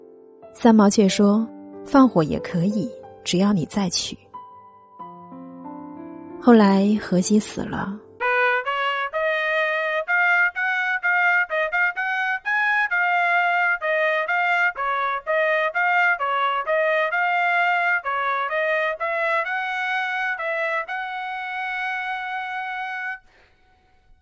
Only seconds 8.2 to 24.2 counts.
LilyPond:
\new Staff \with { instrumentName = "trumpet" } { \time 4/4 \tempo 4 = 128 b'4 cis''4 dis''2 | f''4 fis''4 f''4 dis''8 f''8 | fis''4 gis''4 f''2 | dis''4 f''4 cis''4 dis''4 |
f''4 cis''4 dis''4 f''4~ | f''4 cis''4 dis''4 e''4 | fis''2 e''4 fis''4~ | fis''1 | }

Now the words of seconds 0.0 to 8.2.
三毛却说：“放火也可以，只要你再娶。”后来荷西死了，